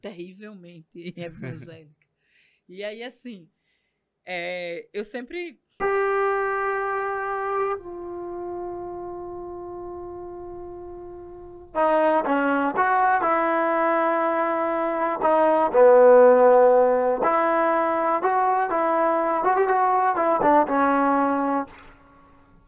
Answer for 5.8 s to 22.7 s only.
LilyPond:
\new Staff \with { instrumentName = "trombone" } { \time 4/4 \tempo 4 = 121 g'1 | f'1~ | f'1 | dis'4 cis'4 fis'4 e'4~ |
e'2. dis'4 | b2. e'4~ | e'4 fis'4 e'4. fis'16 g'16 | fis'4 e'8 d'8 cis'2 | }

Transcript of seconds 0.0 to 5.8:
terrivelmente evangélica. e aí, assim, é, eu sempre